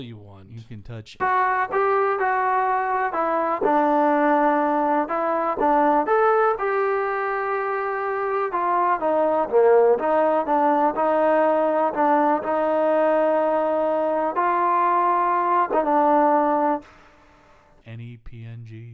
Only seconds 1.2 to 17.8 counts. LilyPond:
\new Staff \with { instrumentName = "trombone" } { \time 4/4 \tempo 4 = 123 fis'4 g'4 fis'2 | e'4 d'2. | e'4 d'4 a'4 g'4~ | g'2. f'4 |
dis'4 ais4 dis'4 d'4 | dis'2 d'4 dis'4~ | dis'2. f'4~ | f'4.~ f'16 dis'16 d'2 | }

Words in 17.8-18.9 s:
any PNG